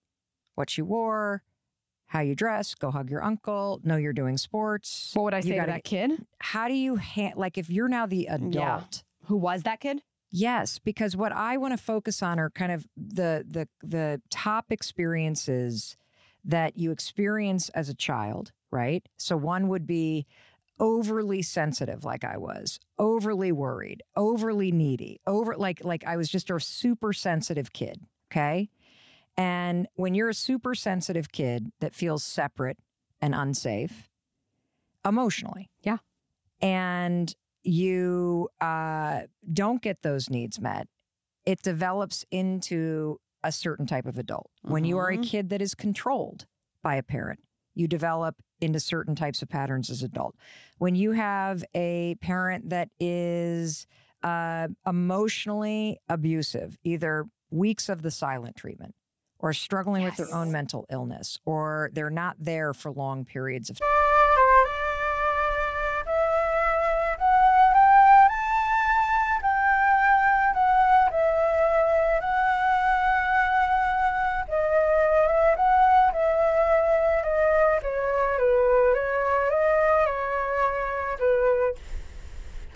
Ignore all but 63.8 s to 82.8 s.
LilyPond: \new Staff \with { instrumentName = "flute" } { \time 4/4 \tempo 4 = 107 d''4 c''8 d''2~ d''8 | e''2 fis''4 g''4 | a''2 g''2 | fis''4 e''2 fis''4~ |
fis''2. dis''4~ | dis''8 e''8 fis''4 e''2 | dis''4 cis''4 b'4 cis''4 | dis''4 cis''2 b'4 | }